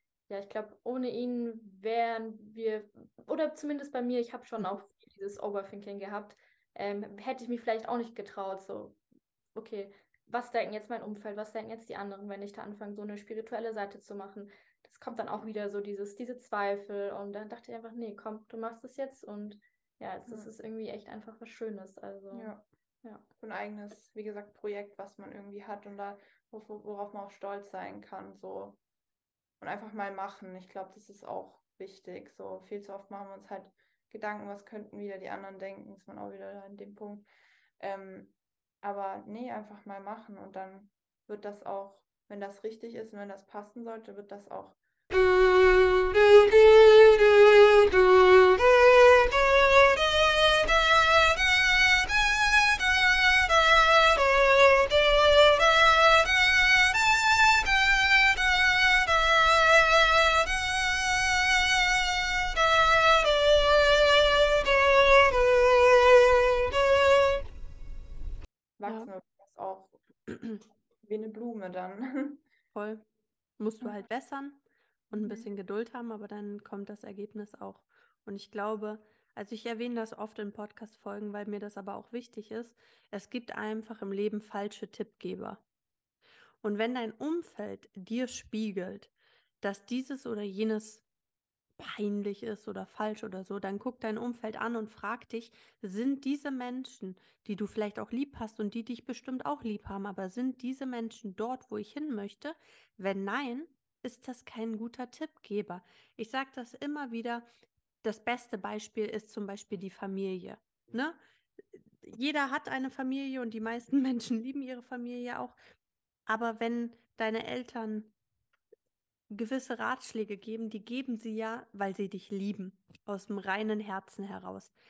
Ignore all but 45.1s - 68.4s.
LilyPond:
\new Staff \with { instrumentName = "violin" } { \time 4/4 \tempo 4 = 86 fis'4. gis'8 a'4 gis'4 | fis'4 b'4 cis''4 dis''4 | e''4 fis''4 gis''4 fis''4 | e''4 cis''4 d''4 e''4 |
fis''4 a''4 g''4 fis''4 | e''2 fis''2~ | fis''4 e''4 d''2 | cis''4 b'2 cis''4 | }